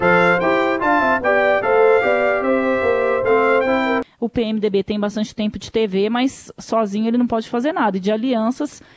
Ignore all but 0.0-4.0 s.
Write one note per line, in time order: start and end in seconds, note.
0.00 0.39 F3
0.00 0.38 A4
0.00 0.81 C5
0.00 0.39 F5
0.39 0.81 E4
0.39 0.79 G4
0.39 0.80 G5
0.79 1.01 D4
0.79 1.20 F4
0.79 1.00 F5
0.79 1.21 A5
1.00 1.20 C4
1.00 1.20 E5
1.20 1.60 B3
1.20 1.62 G4
1.20 1.64 D5
1.20 1.62 G5
1.61 2.02 A3
1.61 2.01 A4
1.61 2.03 C5
1.61 2.43 F5
2.01 2.40 B3
2.01 3.22 G4
2.01 2.43 D5
2.40 2.81 C4
2.40 3.85 C5
2.40 3.24 E5
2.82 3.22 A#3
3.23 3.64 A3
3.23 3.66 C4
3.23 3.60 F5
3.60 4.03 C4
3.60 4.03 E4
3.60 4.01 G5
3.85 4.03 A#4